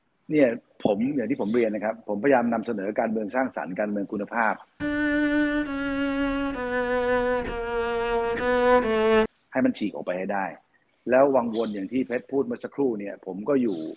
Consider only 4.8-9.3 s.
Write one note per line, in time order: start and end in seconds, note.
4.80 5.65 D4
5.65 6.54 C#4
6.54 7.44 B3
7.47 8.37 A#3
8.38 8.82 B3
8.82 9.26 A3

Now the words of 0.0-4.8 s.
เนี่ยผมอย่างที่ผมเรียนนะครับ ผมพยายามนำเสนอการเมืองสร้างสรรค์การเมืองคุณภาพ